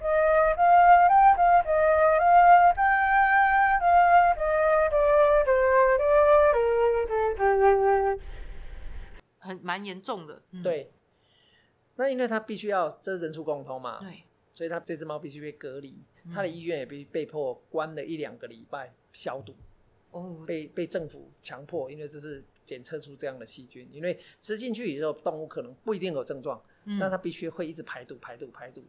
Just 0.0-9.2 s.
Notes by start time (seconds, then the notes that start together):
0.00 D#5
0.56 F5
1.08 G5
1.36 F5
1.64 D#5
2.18 F5
2.76 G5
3.80 F5
4.36 D#5
4.90 D5
5.45 C5
5.98 D5
6.53 A#4
7.08 A4
7.38 G4